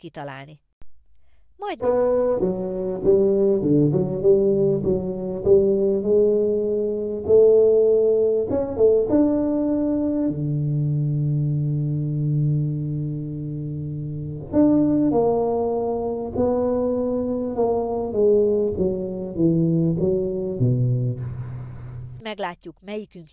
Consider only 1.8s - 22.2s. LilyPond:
\new Staff \with { instrumentName = "tuba" } { \time 4/4 \tempo 4 = 99 b4 fis4 g4 d8 fis8 | g4 fis4 g4 gis4~ | gis4 a2 cis'8 a8 | d'2 d2~ |
d1~ | d4 d'4 ais2 | b2 ais4 gis4 | fis4 e4 fis4 b,4 | }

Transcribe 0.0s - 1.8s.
kitalálni. Majd